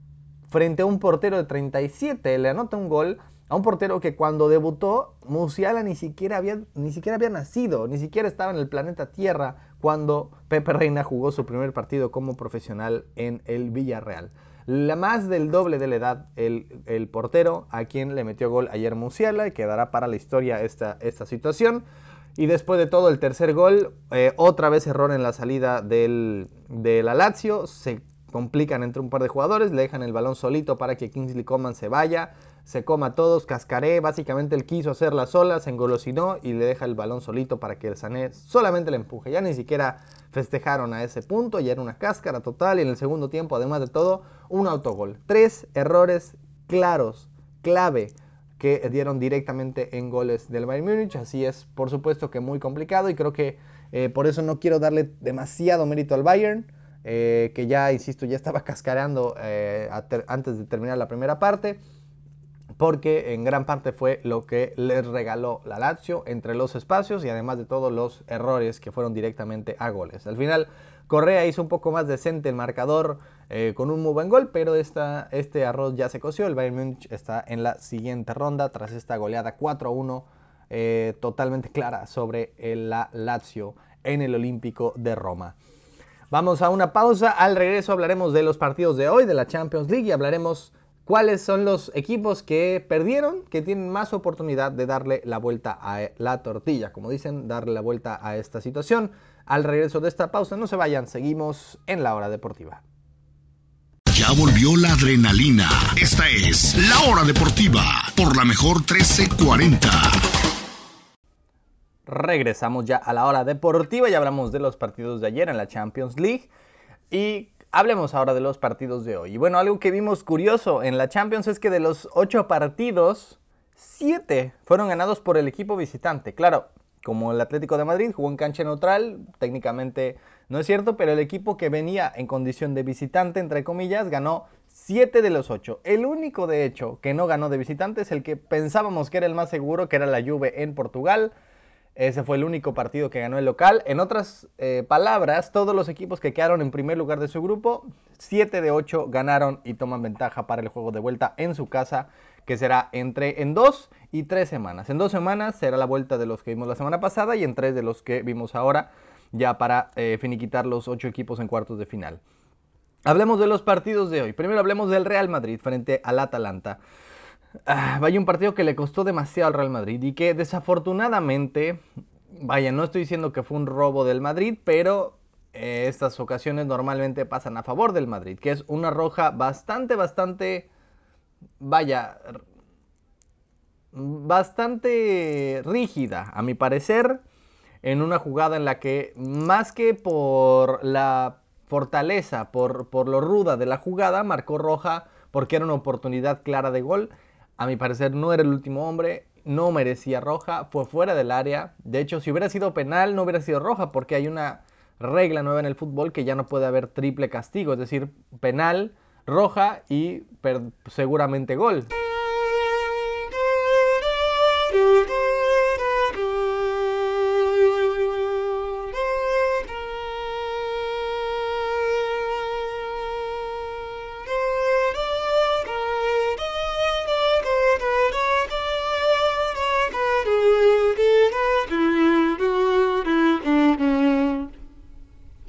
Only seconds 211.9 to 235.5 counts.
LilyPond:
\new Staff \with { instrumentName = "violin" } { \time 4/4 \tempo 4 = 85 ais'2 c''4 d''4 | g'8 c''4 b'8 g'2~ | g'2 c''4 ais'4~ | ais'1~ |
ais'4. c''4 d''4 ais'8~ | ais'8 dis''4 d''8 c''8 b'8 cis''8 d''8~ | d''4 cis''8 b'8 gis'4 a'8 b'8 | e'4 fis'4 e'8 d'8 cis'4 | }